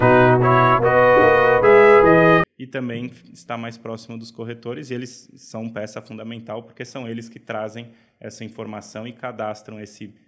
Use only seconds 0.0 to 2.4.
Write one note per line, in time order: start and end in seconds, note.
0.00 0.79 B2
0.00 0.40 D#4
0.00 0.81 F#4
0.00 0.39 B4
0.42 0.82 E4
0.42 0.82 C#5
0.79 1.19 B3
0.79 1.62 F#4
0.79 2.44 B4
0.79 1.62 D#5
1.21 1.61 A#3
1.61 2.01 G#3
1.61 2.43 G#4
1.61 2.03 E5
2.02 2.43 E3
2.02 2.44 D#5